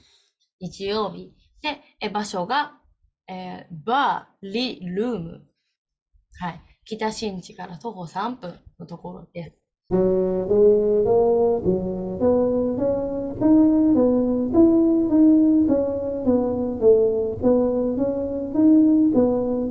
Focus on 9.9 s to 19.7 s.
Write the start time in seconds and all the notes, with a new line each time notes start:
9.90 F#3
10.48 G#3
11.05 A#3
11.65 F#3
12.20 B3
12.77 C#4
13.40 D#4
13.94 B3
14.54 E4
15.09 D#4
15.68 C#4
16.25 B3
16.80 A3
17.43 B3
17.97 C#4
18.54 D#4
19.14 B3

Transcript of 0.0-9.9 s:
日曜日。で、え場所が、えーバーリルーム。はい。北新地から徒歩3分のところです。